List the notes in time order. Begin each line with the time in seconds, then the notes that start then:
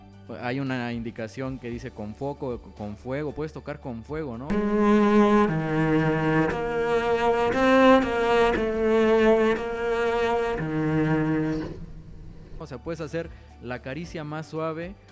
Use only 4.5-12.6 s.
4.50 G#3
5.48 D#3
6.51 A#3
7.53 C4
8.02 A#3
8.56 A3
9.56 A#3
10.59 D#3